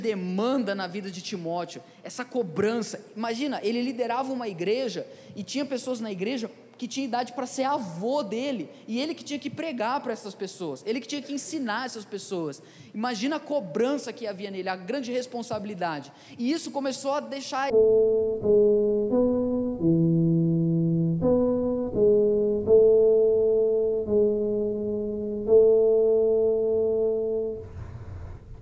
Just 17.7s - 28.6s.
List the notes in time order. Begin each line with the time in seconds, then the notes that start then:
17.70 A3
18.42 G#3
19.10 B3
19.79 E3
21.21 B3
21.94 G#3
22.65 A3
24.06 G#3
25.46 A3